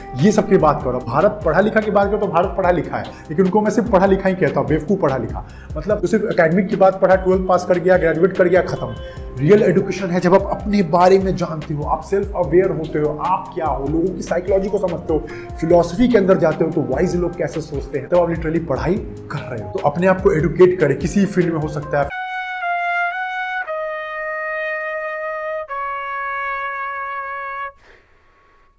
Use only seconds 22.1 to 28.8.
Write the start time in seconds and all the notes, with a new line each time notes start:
22.10 F#5
22.61 F5
23.12 F#5
23.66 D#5
25.68 C#5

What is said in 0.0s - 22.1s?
ये सब की बात करो। भारत पढ़ा लिखा की बात करो तो भारत पढ़ा लिखा है, लेकिन उनको मैं सिर्फ़ पढ़ा लिखा ही कहता हूँ, बेवकूफ़ पढ़ा लिखा। मतलब तो सिर्फ़ अकेडमिक की बात पढ़ा ट्वेल्थ पास कर गया ग्रेजुएट कर गया, खत्म। रियल एडुकेशन है जब आप अपने बारे में जानते हो, आप सेल्फ अवेयर होते हो, आप क्या हो, लोगों की साइकोलॉजी को समझते हो फिलोसफी के अंदर जाते हो तो वाइज लोग कैसे सोचते हैं? तब तो आप लिटरली पढ़ाई कर रहे हो। तो अपने आप को एडुकेट करें। किसी फ़ील्ड में हो सकता है